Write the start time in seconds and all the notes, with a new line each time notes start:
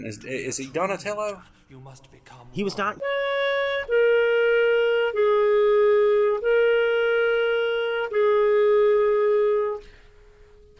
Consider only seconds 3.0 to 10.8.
3.00 C#5
3.88 A#4
5.13 G#4
6.40 A#4
8.10 G#4